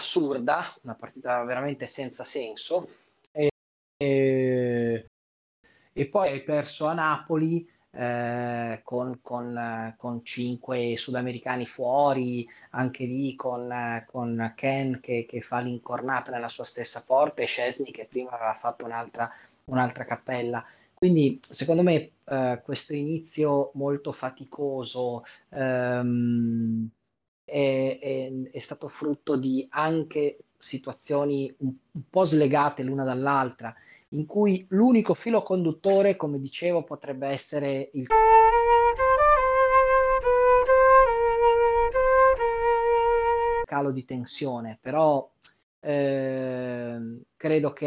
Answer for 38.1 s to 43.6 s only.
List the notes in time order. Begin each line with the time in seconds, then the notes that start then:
38.10 A4
38.51 A#4
38.98 C5
39.17 D5
39.36 C5
40.22 B4
40.67 C5
41.05 A#4
41.93 C5
42.38 A#4